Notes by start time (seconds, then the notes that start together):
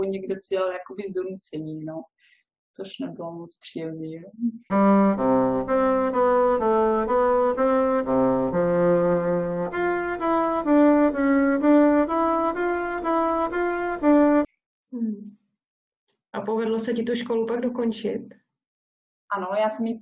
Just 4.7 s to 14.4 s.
4.70 G3
5.16 C3
5.67 C4
6.12 B3
6.59 A3
7.06 B3
7.56 C4
8.04 C3
8.51 F3
9.71 F4
10.19 E4
10.64 D4
11.12 C#4
11.60 D4
12.07 E4
12.54 F4
13.02 E4
13.50 F4
14.01 D4